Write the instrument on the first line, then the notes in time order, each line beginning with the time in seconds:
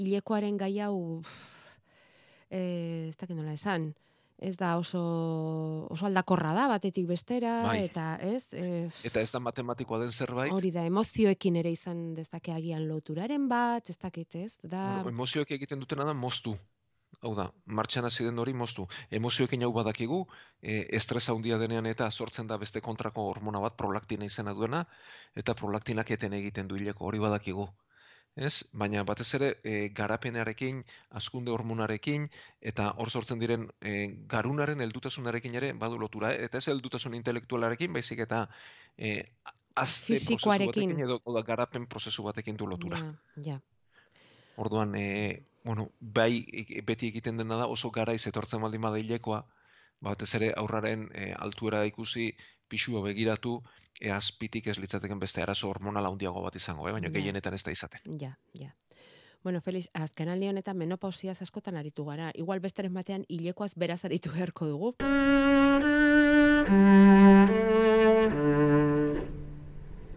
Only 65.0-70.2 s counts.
cello
65.00 C#4
65.81 D4
66.67 G3
67.47 A3
68.31 D3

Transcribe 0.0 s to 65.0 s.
hilekoaren gai hau, e, ez dakit nola esan, ez da oso oso aldakorra da batetik bestera bai. eta ez e, eta ez da matematikoa den zerbait? Hori da emozioekin ere izan dezake agian loturaren bat ez dakit ez da bueno, emozioek egiten dutena da moztu. Hau da martxan hasi den hori moztu. Emozioekin hau badakigu e, estresa handia denean eta sortzen da beste kontrako hormona bat prolaktina izena duena eta prolaktinak eten egiten du hileko hori badakigu ez? Baina batez ere e, garapenarekin, askunde hormonarekin eta hor sortzen diren e, garunaren heldutasunarekin ere badu lotura, eh? eta ez heldutasun intelektualarekin, baizik eta e, azte batekin edo da, garapen prozesu batekin du lotura. Ja, Orduan, e, bueno, bai beti egiten dena da oso garaiz etortzen baldin bada hilekoa, ba, batez ere aurraren e, altuera ikusi pixua begiratu, e, azpitik ez litzateken beste arazo hormonala handiago bat izango, eh? baina ja. gehienetan ez da izaten. Ja, ja. Bueno, Feliz, azken aldi honetan menopausia askotan aritu gara. Igual besteren batean hilekoaz beraz aritu beharko dugu.